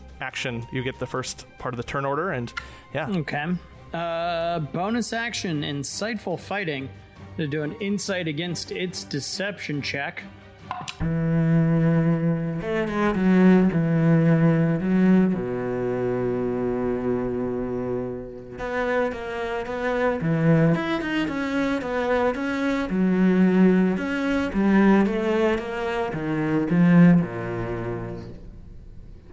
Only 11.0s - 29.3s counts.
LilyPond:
\new Staff \with { instrumentName = "cello" } { \time 4/4 \tempo 4 = 111 e2. a8 gis8 | fis4 e2 fis4 | b,1~ | b,2 b4 ais4 |
b4 e4 e'8 dis'8 cis'4 | b4 cis'4 fis2 | cis'4 g4 a4 ais4 | dis4 f4 ais,2 | }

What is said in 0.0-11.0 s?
action. You get the first part of the turn order, and yeah, Okay. Uh, bonus action, insightful fighting. To do an insight against its deception check.